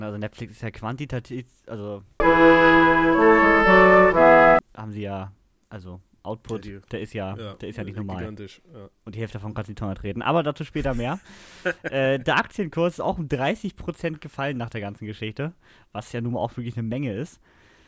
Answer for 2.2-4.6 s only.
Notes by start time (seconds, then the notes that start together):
2.20 E3 E4 G#4 B4
3.13 A3 C#5
3.20 A4
3.41 G#3
3.64 F#3 F#4 D5
4.10 E3 G#4 E5
4.16 B3